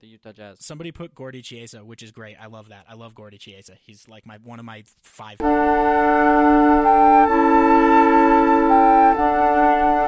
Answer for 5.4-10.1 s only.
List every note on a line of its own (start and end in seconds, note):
5.40 7.27 D4
5.40 7.28 D4
5.40 10.08 A4
5.40 6.82 F#5
6.83 7.26 G5
7.26 9.14 C#4
7.26 9.16 E4
7.26 8.66 A5
8.68 9.15 G5
9.15 10.08 D4
9.15 10.08 F#5